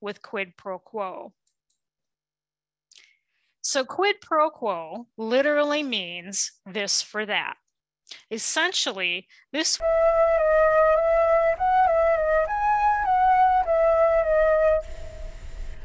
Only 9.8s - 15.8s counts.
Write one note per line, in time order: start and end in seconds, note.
9.80 10.38 E5
10.38 10.96 D#5
10.96 11.55 E5
11.57 11.87 F#5
11.87 12.16 E5
12.16 12.46 D#5
12.47 13.05 G#5
13.05 13.64 F#5
13.65 14.23 E5
14.23 14.82 D#5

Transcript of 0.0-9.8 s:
with quid pro quo. So, quid pro quo literally means this for that. Essentially, this